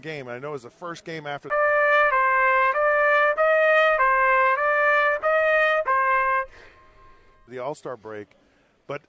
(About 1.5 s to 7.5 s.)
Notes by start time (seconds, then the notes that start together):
1.50 D5
2.11 C5
2.73 D5
3.36 D#5
3.98 C5
4.56 D5
5.22 D#5
5.86 C5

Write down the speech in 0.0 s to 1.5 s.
game. and I know it was the first game after